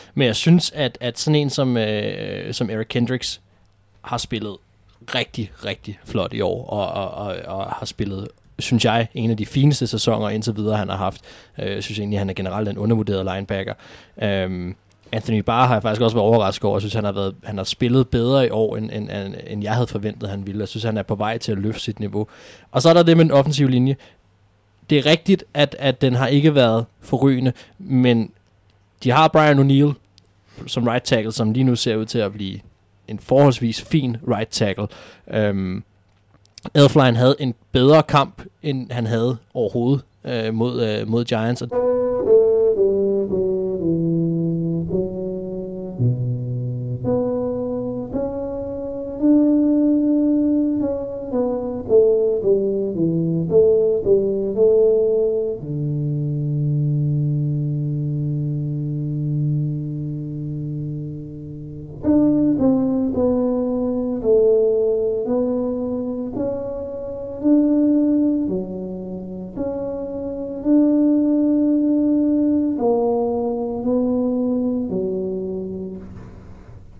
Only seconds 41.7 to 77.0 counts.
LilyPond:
\new Staff \with { instrumentName = "tuba" } { \time 4/4 \tempo 4 = 56 b8 a8 g8 fis8 e4 fis4 | b,4 b4 cis'4 d'4~ | d'8 cis'8 b8 a8 g8 e8 a8 g8 | a4 d2.~ |
d2. d'8 c'8 | b4 a4 b4 cis'4 | d'4 fis4 cis'4 d'4~ | d'4 ais4 b4 fis4 | }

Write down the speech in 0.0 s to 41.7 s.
Men jeg synes, at, at sådan en som, øh, som Eric Kendricks har spillet rigtig, rigtig flot i år. Og, og, og, og har spillet synes jeg, en af de fineste sæsoner indtil videre, han har haft. Øh, Jeg synes egentlig, han er generelt en undervurderet linebacker. Øhm, Anthony Barr har jeg faktisk også været overrasket over. Jeg synes, han har, været, han har spillet bedre i år, end, end, end, end jeg havde forventet, han ville. Jeg synes, han er på vej til at løfte sit niveau. Og så er der det med den offensive linje. Det er rigtigt, at, at den har ikke været forrygende, men de har Brian O'Neill som right tackle, som lige nu ser ud til at blive en forholdsvis fin right tackle. Øhm, Elfline havde en bedre kamp, end han havde overhovedet øh, mod, øh, mod Giants, og